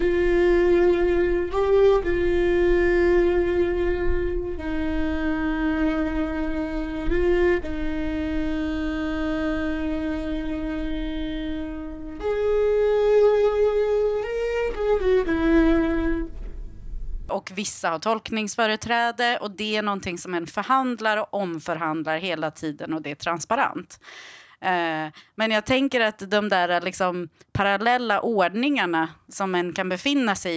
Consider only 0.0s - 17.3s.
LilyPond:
\new Staff \with { instrumentName = "viola" } { \time 4/4 \tempo 4 = 118 f'2. g'4 | f'1~ | f'4 dis'2.~ | dis'2 f'4 dis'4~ |
dis'1~ | dis'1 | gis'1 | ais'4 gis'8 fis'8 e'2 | }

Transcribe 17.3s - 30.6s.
Och vissa har tolkningsföreträde och det är någonting som en förhandlar och omförhandlar hela tiden och det är transparent. Eh, men jag tänker att de där liksom, parallella ordningarna som en kan befinna sig